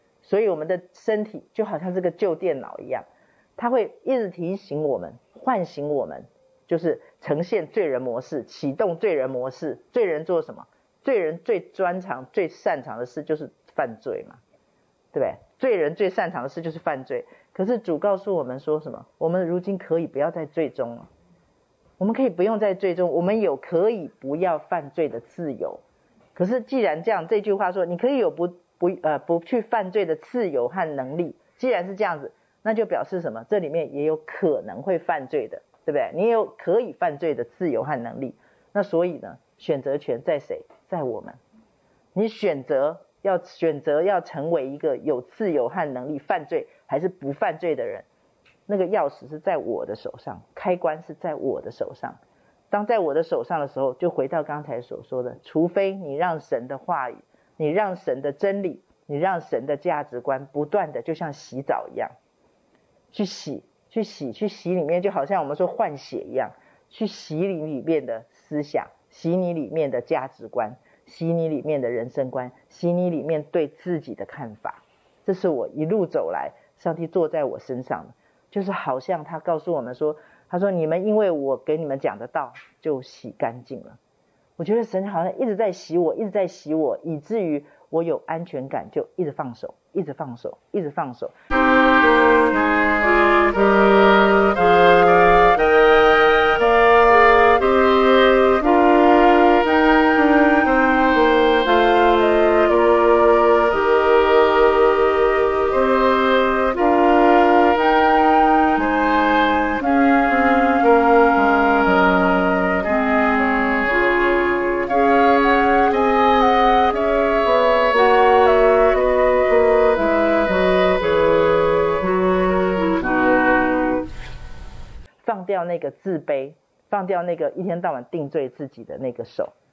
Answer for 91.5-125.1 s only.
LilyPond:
<<
  \new Staff \with { instrumentName = "flute" } { \time 4/4 \tempo 4 = 59 c''4. d''8 dis''4 f''4 | g''4 f''4 dis''4 f''4 | g''2 f''8 dis''8 d''4 | dis''2. f''4 |
g''4 gis''4 f''2 | dis''4. cis''4. f''8 fis''8 | gis''8 fis''8 e''4 fis''8 e''8 dis''4 | e''8 dis''8 cis''2 b'4 | }
  \new Staff \with { instrumentName = "oboe" } { \time 4/4 g'4 gis'4 ais'4 c''8 d''8 | dis''4 d''4 c''4 ais'4~ | ais'4 c''2 ais'4~ | ais'2 c''4 ais'4~ |
ais'4 c''4 gis'4 ais'4~ | ais'4 gis'2 cis''4 | dis''4 cis''2 b'4~ | b'2~ b'8 ais'8 fis'4 | }
  \new Staff \with { instrumentName = "clarinet" } { \time 4/4 dis'4. f'8 g'4 gis'4 | ais'4. gis'8 g'4 f'4 | dis'2 f'2 | g'2. f'4 |
dis'2 cis'2~ | cis'4 c'4 f'4 gis'4~ | gis'2 fis'2 | e'8 fis'8 gis'4 fis'8. e'16 dis'4 | }
  \new Staff \with { instrumentName = "bassoon" } { \time 4/4 c'8 ais8 gis4 g4 f4 | dis4 ais4 c'4 d'4 | dis'8 d'8 c'8 ais8 a4 ais4 | dis2 c'4 d'4 |
dis'4 gis4 cis'8 c'8 ais8 gis8 | fis4 gis4 cis4 cis'4 | c'4 cis'8 b8 ais4 b8 ais8 | gis8 fis8 e4 fis4 b,4 | }
>>